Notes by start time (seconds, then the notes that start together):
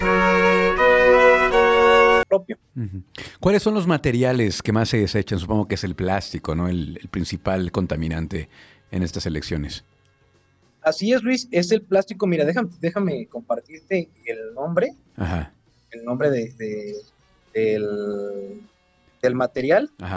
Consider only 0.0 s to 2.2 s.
0.00 F#3 F#4 A#4 C#5
0.77 B3 B4 D#5
1.12 E5
1.51 A#3 C#5 F#5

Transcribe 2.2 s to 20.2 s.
propio. ¿Cuáles son los materiales que más se desechan? Supongo que es el plástico, ¿no? El, principal contaminante en estas elecciones. Así es, Luis, es el plástico. Mira, déjame, déjame compartirte el nombre. Ajá. El nombre de, del, del material.